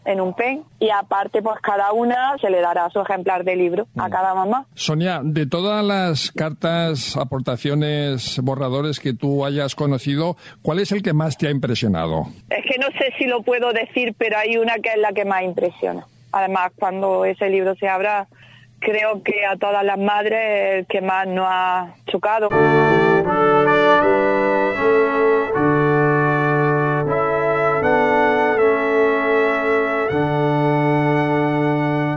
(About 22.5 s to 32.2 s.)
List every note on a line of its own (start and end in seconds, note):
22.50 22.87 D3
22.50 23.23 A3
22.50 22.88 F#4
22.50 23.25 D5
22.87 23.24 E3
22.87 23.26 G4
23.23 24.00 F#3
23.23 24.74 D4
23.23 24.01 A4
23.23 23.66 A4
23.66 24.01 D5
24.01 24.77 G3
24.01 24.77 B4
24.01 25.53 E5
24.74 25.54 A3
24.74 25.50 C#4
24.74 32.16 A4
25.53 27.05 D3
25.53 27.05 F#4
25.53 27.06 D5
27.05 27.81 C#4
27.05 27.81 E4
27.05 27.82 E5
27.81 28.55 B3
27.81 28.57 D4
27.81 28.58 F#5
28.55 30.07 A3
28.55 30.09 C#4
28.55 30.09 E5
30.09 32.16 D3
30.09 32.16 D4
30.09 32.16 F#5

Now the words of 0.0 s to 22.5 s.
en un pen y aparte pues cada una se le dará su ejemplar de libro a mm. cada mamá. Sonia, de todas las cartas, aportaciones, borradores que tú hayas conocido, ¿cuál es el que más te ha impresionado? Es que no sé si lo puedo decir, pero hay una que es la que más impresiona. Además, cuando ese libro se abra, creo que a todas las madres el que más nos ha chocado.